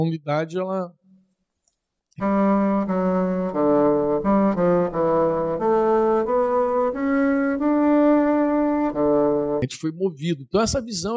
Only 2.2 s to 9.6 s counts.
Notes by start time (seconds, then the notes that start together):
2.20 G3
2.87 F#3
3.52 D3
4.23 G3
4.55 F3
4.92 E3
5.59 A3
6.25 B3
6.93 C#4
7.58 D4
8.93 D3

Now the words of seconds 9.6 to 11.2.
gente foi movido. Então essa visão